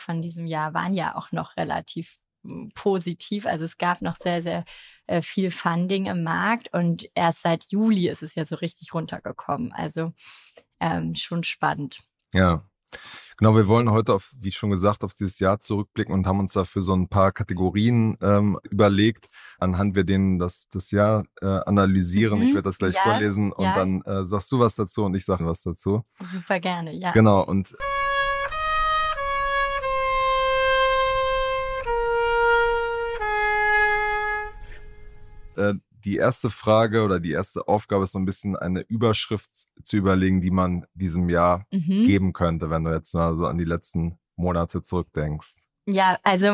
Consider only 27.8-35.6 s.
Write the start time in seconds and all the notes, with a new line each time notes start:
27.80 C#5
28.50 D#5
29.15 C#5
29.81 C5
31.85 A#4
33.19 G#4